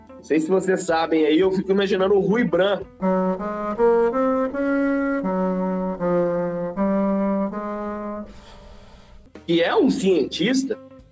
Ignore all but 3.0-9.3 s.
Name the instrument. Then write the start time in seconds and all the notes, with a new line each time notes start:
bassoon
3.00 F#3
3.38 G#3
3.76 A#3
4.11 C4
4.52 C#4
5.22 F#3
5.98 F3
6.75 G3
7.50 G#3